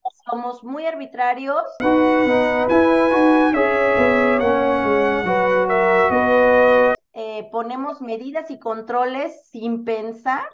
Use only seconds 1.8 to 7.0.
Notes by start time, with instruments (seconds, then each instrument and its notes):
1.80 tuba D#4, trombone F#4, horn B4, trumpet F#5
2.25 tuba B3, trombone D#4
2.69 tuba E4, trombone E4, trumpet G#5
3.10 tuba D#4, trombone F#4
3.53 tuba C#4, trombone G#4, horn C#5, trumpet E5
3.97 tuba B3
4.39 tuba A#3, trombone C#4, trumpet F#5
4.83 tuba G#3
5.23 tuba F#3, trombone F#4, horn B4
5.67 horn A#4, trumpet E5
6.10 tuba B3, horn B4, trumpet D#5